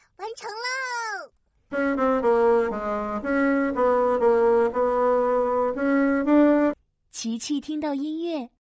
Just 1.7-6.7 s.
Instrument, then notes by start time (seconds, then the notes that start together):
bassoon
1.72 C#4
1.96 C4
2.22 A#3
2.70 G#3
3.22 C#4
3.75 B3
4.19 A#3
4.72 B3
5.75 C#4
6.25 D4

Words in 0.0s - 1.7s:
完成喽！